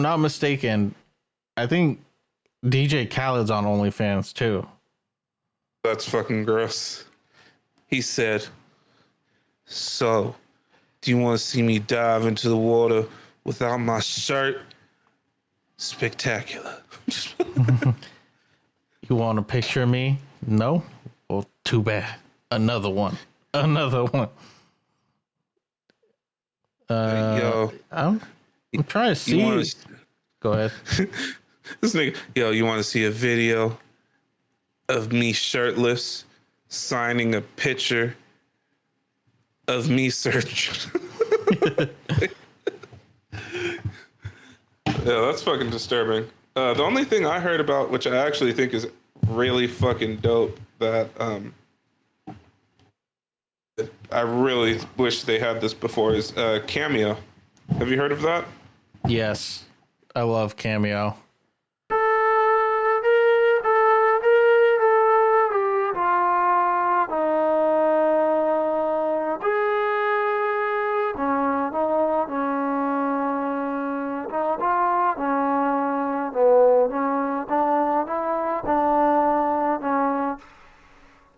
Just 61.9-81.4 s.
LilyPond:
\new Staff \with { instrumentName = "trombone" } { \time 4/4 \tempo 4 = 104 a'2 ais'4 a'4 | ais'4 a'4~ a'16 g'8. f'4~ | f'4 dis'2.~ | dis'4 gis'2. |
cis'4 dis'4 cis'2~ | cis'4. dis'8 f'4 cis'4~ | cis'4 b4 cis'4 d'4 | e'4 d'2 cis'4 | }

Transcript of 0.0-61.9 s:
not mistaken, I think DJ Khaled's on OnlyFans too. That's fucking gross. He said, So, do you want to see me dive into the water without my shirt? Spectacular. You want a picture of me? No? Well, too bad. Another one. Another one. Uh, Yo, I'm, I'm trying to see. want to Go ahead. This nigga, yo, you want to see a video of me shirtless signing a picture of me search? yeah, that's fucking disturbing. Uh, the only thing I heard about, which I actually think is really fucking dope, that um, I really wish they had this before, is uh, Cameo. Have you heard of that? Yes. I love Cameo.